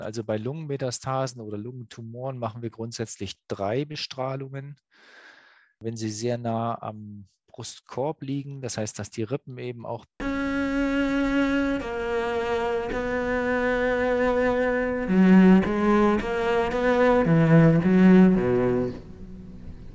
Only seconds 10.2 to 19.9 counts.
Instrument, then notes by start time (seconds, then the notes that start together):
cello
10.20 C#4
11.80 A#3
12.92 B3
15.07 F#3
15.65 G#3
16.20 A#3
16.72 B3
17.25 E3
17.84 F#3
18.35 B2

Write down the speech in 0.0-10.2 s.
Also bei Lungenmetastasen oder Lungentumoren machen wir grundsätzlich drei Bestrahlungen. Wenn sie sehr nah am Brustkorb liegen, das heißt, dass die Rippen eben auch